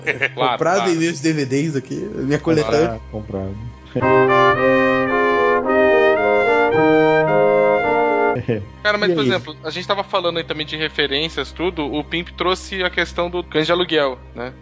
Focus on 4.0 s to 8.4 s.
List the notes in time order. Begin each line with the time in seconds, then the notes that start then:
4.00 C3 D#4 G4 C5
4.28 F4 D5
4.55 C4 G4 C5 D#5
5.06 F4 G#4 D5
5.36 B3
5.62 C4 D#4 G4 D#5
5.90 A#3
6.16 G#3 C5 F5
6.43 A#3 D4 A#4
6.71 D#3 D#4 G5
7.27 G#3 C5 F5
7.81 A#3 D4 A#4
8.07 G#4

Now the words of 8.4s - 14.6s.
Cara, mas E por aí? exemplo, a gente tava falando aí também de referências, tudo. O Pimp trouxe a questão do cães de aluguel, né?